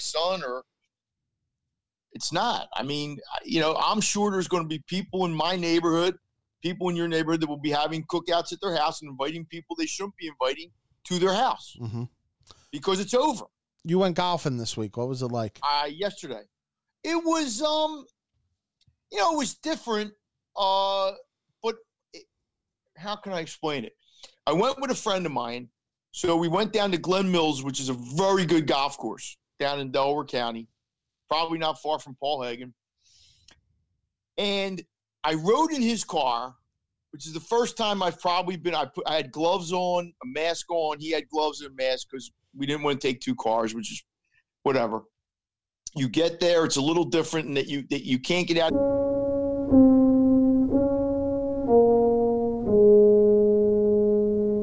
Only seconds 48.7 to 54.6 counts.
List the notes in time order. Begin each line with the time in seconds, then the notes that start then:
48.70 C#4
49.70 C4
50.71 C#4
51.67 A#3
52.66 G#3